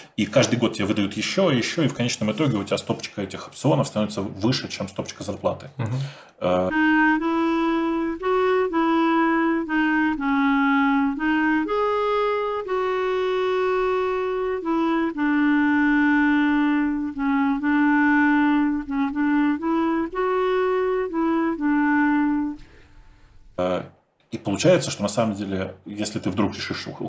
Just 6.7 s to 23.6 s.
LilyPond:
\new Staff \with { instrumentName = "clarinet" } { \time 4/4 \tempo 4 = 121 dis'4 e'2 fis'4 | e'2 dis'4 cis'4~ | cis'4 dis'4 gis'2 | fis'1 |
e'4 d'2.~ | d'4 cis'4 d'2~ | d'8 cis'8 d'4 e'4 fis'4~ | fis'4 e'4 d'2 | }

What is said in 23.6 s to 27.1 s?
И получается, что на самом деле, если ты вдруг решишь,